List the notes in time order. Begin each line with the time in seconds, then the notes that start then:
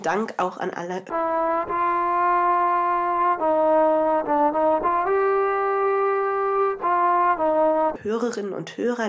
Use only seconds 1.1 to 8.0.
1.10 E4
1.68 F4
3.39 D#4
4.25 D4
4.52 D#4
4.83 F4
5.06 G4
6.82 F4
7.37 D#4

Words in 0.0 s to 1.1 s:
Dank auch an alle